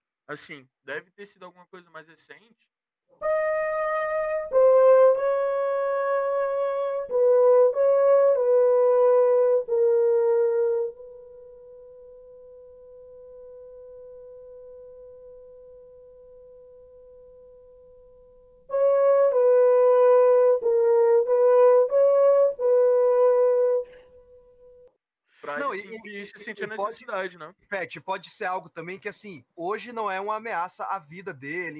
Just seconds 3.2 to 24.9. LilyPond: \new Staff \with { instrumentName = "horn" } { \time 4/4 \tempo 4 = 93 dis''2 c''4 cis''4~ | cis''2 b'4 cis''4 | b'2 ais'2 | b'1~ |
b'1~ | b'1 | cis''4 b'2 ais'4 | b'4 cis''4 b'2 | }